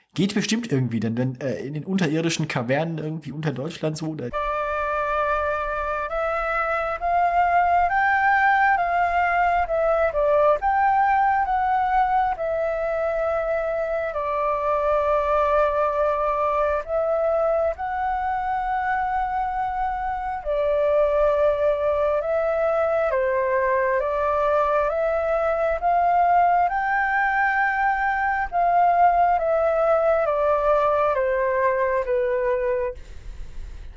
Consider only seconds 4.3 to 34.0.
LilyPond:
\new Staff \with { instrumentName = "flute" } { \time 4/4 \tempo 4 = 67 d''2 e''4 f''4 | g''4 f''4 e''8 d''8 g''4 | fis''4 e''2 d''4~ | d''2 e''4 fis''4~ |
fis''2 d''2 | e''4 c''4 d''4 e''4 | f''4 g''2 f''4 | e''4 d''4 c''4 b'4 | }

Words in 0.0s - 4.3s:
geht bestimmt irgendwie, denn wenn äh, in den unterirdischen Kavernen irgendwie unter Deutschland so, da